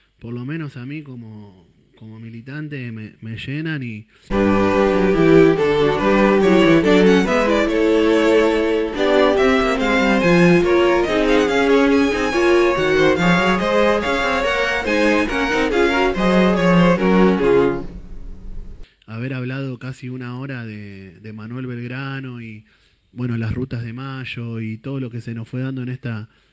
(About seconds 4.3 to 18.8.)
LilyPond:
<<
  \new Staff \with { instrumentName = "violin" } { \time 4/4 \tempo 4 = 142 b'2 g'4 a'4 | b'4 cis''4 d''8 fis''8 e''8 d''8 | cis''2. d''4 | e''4 f''4 gis''4 cis''4 |
dis''8 f''16 fis''16 f''8 cis''8 gis''2 | fis''4 f''4 dis''4 f''4 | fis''4 gis''4 fis''4 f''4 | dis''4 cis''8 c''8 ais'4 gis'4 | }
  \new Staff \with { instrumentName = "violin" } { \time 4/4 g'2.~ g'8 fis'8 | g'2 a'4 b'4 | a'2. g'4~ | g'4 c''2 ais'4 |
gis'2. cis''4~ | cis''8 c''8 cis''4 c''4 cis''4~ | cis''4 c''4 ais'4 gis'8 ais'8 | c''4 cis''4 fis'4 f'4 | }
  \new Staff \with { instrumentName = "viola" } { \time 4/4 d'2 e'4 d'4~ | d'4 e'4 d'8 cis'8 b8 e'8~ | e'2. d'4 | c'2 f'2 |
dis'4 cis'4. dis'8 f'4 | fis'4 gis'2. | ais'4 dis'4 cis'8 dis'8 f'8 fis'8 | gis'2 cis'2 | }
  \new Staff \with { instrumentName = "cello" } { \time 4/4 g,4 g8 fis8 e4 d4 | g4 fis8 e8 fis4 gis4 | a2. b4 | c'8 ais8 gis8 g8 f4 ais4 |
c'4 cis'4. c'8 ais4 | dis4 f8 fis8 gis4 cis'8 c'8 | ais4 gis4 ais8 c'8 cis'4 | fis4 f4 fis4 cis4 | }
>>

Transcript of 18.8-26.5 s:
haber hablado casi una hora de, de Manuel Belgrano y bueno, las rutas de mayo y todo lo que se nos fue dando en esta